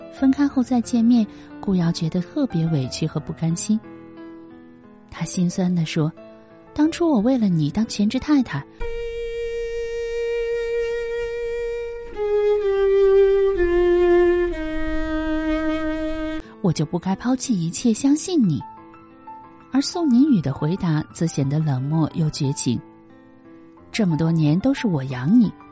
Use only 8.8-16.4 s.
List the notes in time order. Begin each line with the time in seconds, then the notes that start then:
8.80 A#4
12.14 G#4
12.62 G4
13.56 F4
14.51 D#4